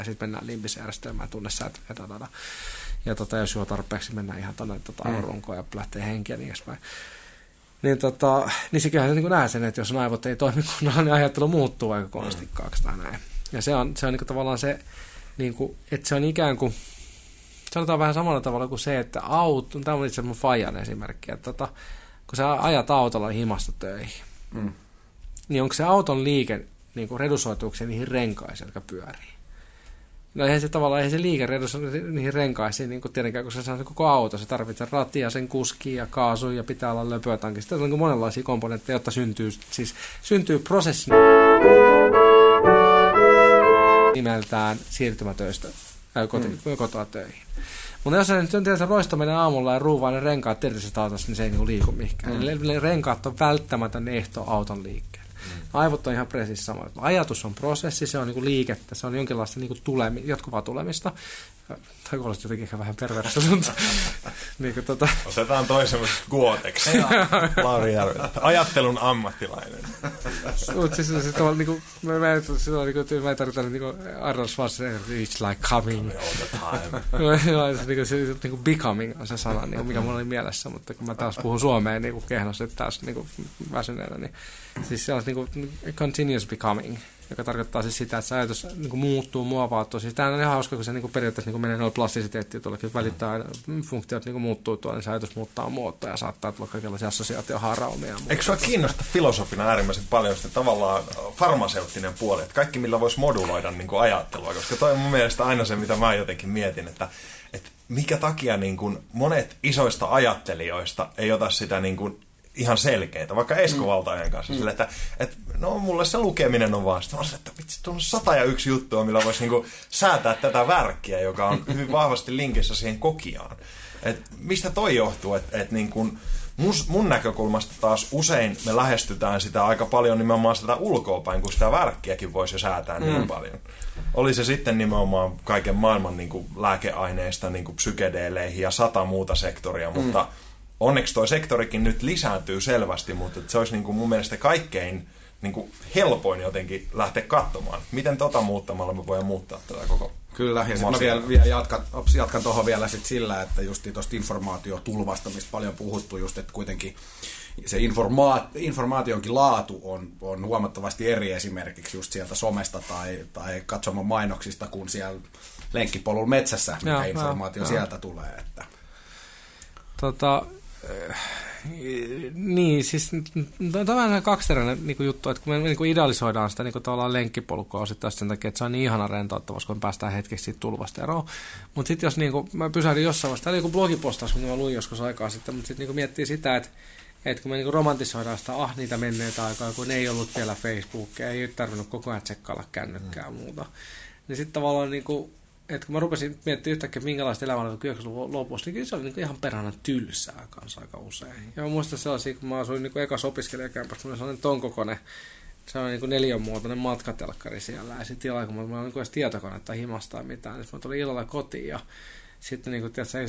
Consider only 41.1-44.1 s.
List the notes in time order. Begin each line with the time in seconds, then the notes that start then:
41.10 A3 C#4 E4 A4
41.60 G#3 B3 B4
41.87 D4
42.11 A3 E4 A4 C#5
42.63 F#3 F#4 D5
43.13 G#3 E4 B4 E5
43.61 A3 A4 C5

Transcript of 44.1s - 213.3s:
nimeltään siirtymätöistä koti, mm. kotoa töihin. Mutta jos se nyt on tietysti roisto menee aamulla ja ruuvaa ne renkaat tietysti autossa, niin se ei niinku liiku mihinkään. Mm. Eli renkaat on välttämätön ehto auton liikkeen. Mm. Aivot on ihan presissä sama. Ajatus on prosessi, se on niinku liikettä, se on jonkinlaista niinku tulemi, jatkuvaa tulemista. Se kuulosti jotenkin ehkä vähän perversiltä. niin kuin, tota... Otetaan toi semmoiseksi guoteksi. Lauri Järvi. Ajattelun ammattilainen. Mutta siis, siis tavallaan niinku, mä, mä, sillä niinku, mä ei tarvita niinku Arnold Schwarzenegger, it's like coming. All the time. Joo, se, niinku, se, niinku becoming on se sana, niinku, mikä mulla oli mielessä, mutta kun mä taas puhun suomea niinku kehnosti taas niinku väsyneenä, niin siis se on niinku continuous becoming joka tarkoittaa siis sitä, että se ajatus niin kuin muuttuu, muovautuu. Siis tämä on ihan hauska, kun se niin kuin periaatteessa niin kuin menee noilla plastisiteettiin tuolla, että välittää aina, funktiot niin muuttuu tuolla, niin se ajatus muuttaa muotoa ja saattaa tulla kaikenlaisia assosiaatioharaumia. Eikö sinua kiinnosta filosofina äärimmäisen paljon sitten tavallaan farmaseuttinen puoli, että kaikki millä voisi moduloida niin kuin ajattelua, koska toi on mun mielestä aina se, mitä mä jotenkin mietin, että, että mikä takia niin kuin monet isoista ajattelijoista ei ota sitä niin kuin ihan selkeitä, vaikka Esko Valtajan kanssa, mm. sille, että, että no mulle se lukeminen on vaan, sitten että vitsi, tuolla on sata ja yksi juttua, millä voisi niinku säätää tätä värkkiä, joka on hyvin vahvasti linkissä siihen kokiaan. Et mistä toi johtuu, että et niin kun, mus, mun näkökulmasta taas usein me lähestytään sitä aika paljon nimenomaan sitä ulkoapäin, kun sitä värkkiäkin voisi jo säätää niin mm. niin paljon. Oli se sitten nimenomaan kaiken maailman niin kuin lääkeaineista niin kuin psykedeeleihin ja sata muuta sektoria, mm. mutta onneksi tuo sektorikin nyt lisääntyy selvästi, mutta se olisi niin kuin mun mielestä kaikkein niin kuin helpoin jotenkin lähteä katsomaan. Miten tota muuttamalla me voidaan muuttaa tätä koko Kyllä, ja sitten mä vielä, vielä jatkan, jatkan tuohon vielä sit sillä, että just tuosta informaatiotulvasta, mistä paljon puhuttu, just että kuitenkin se informa- informaationkin laatu on, on huomattavasti eri esimerkiksi just sieltä somesta tai, tai katsomaan mainoksista kuin siellä lenkkipolulla metsässä, mikä ja, informaatio ja, sieltä ja. tulee. Että. Tota, niin, siis tämä on kaksiteräinen niin juttu, että kun me niin kuin idealisoidaan sitä niin kuin tavallaan lenkkipolkua osittain sen takia, että se on niin ihana rentouttavasti, kun me päästään hetkeksi siitä tulvasta eroon. Mutta sitten jos niin kuin, mä pysähdin jossain vaiheessa, tämä oli joku blogipostaus, kun mä luin joskus aikaa sitten, mutta sitten niin miettii sitä, että että kun me niin romantisoidaan sitä, ah, niitä menneitä aikaa, kun ei ollut vielä Facebookia, ei tarvinnut koko ajan tsekkailla kännykkää mm. muuta. Niin sitten tavallaan niin kuin, että kun mä rupesin miettimään yhtäkkiä, minkälaista elämää oli 90-luvun lopussa, niin se oli niin ihan perhana tylsää kanssa aika usein. Ja mä muistan sellaisia, kun mä asuin niin ekas opiskelijakämpässä, mulla oli sellainen ton kokoinen, se on niin neliönmuotoinen matkatelkkari siellä. Ja sitten illalla, kun mulla oli niin edes tietokonetta himasta tai mitään, niin mä tulin illalla kotiin ja sitten niin kuin, tiedätkö, ei